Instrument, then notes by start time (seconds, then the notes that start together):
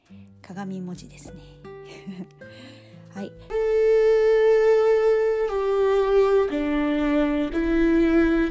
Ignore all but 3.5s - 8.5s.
viola
3.50 A4
5.49 G4
6.50 D4
7.52 E4